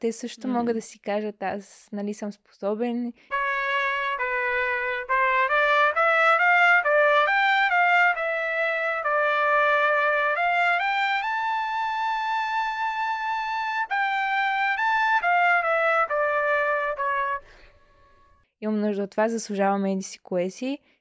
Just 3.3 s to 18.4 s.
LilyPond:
\new Staff \with { instrumentName = "trumpet" } { \time 4/4 \tempo 4 = 136 cis''2 b'2 | c''4 d''4 e''4 f''4 | d''4 g''4 f''4 e''4~ | e''4 d''2. |
f''4 g''4 a''2~ | a''1 | g''2 a''4 f''4 | e''4 d''2 cis''4 | }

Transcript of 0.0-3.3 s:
Те също М. могат да си кажат, аз нали съм способен,